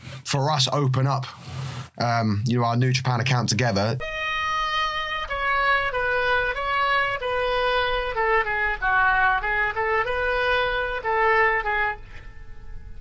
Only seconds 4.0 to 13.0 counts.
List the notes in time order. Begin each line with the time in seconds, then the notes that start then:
4.00 D#5
5.28 C#5
5.92 B4
6.54 C#5
7.21 B4
8.15 A4
8.44 G#4
8.81 F#4
9.41 G#4
9.75 A4
10.05 B4
11.04 A4
11.64 G#4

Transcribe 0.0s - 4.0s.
for us open up, um, you know, our New Japan account together.